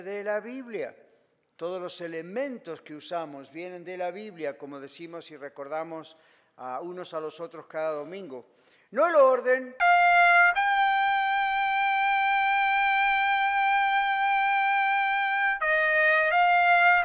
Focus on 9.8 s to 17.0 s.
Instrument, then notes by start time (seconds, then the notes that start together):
trumpet
9.80 F5
10.55 G5
15.60 D#5
16.31 F5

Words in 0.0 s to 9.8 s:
de la Biblia. Todos los elementos que usamos vienen de la Biblia, como decimos y recordamos a unos a los otros cada domingo. No el orden,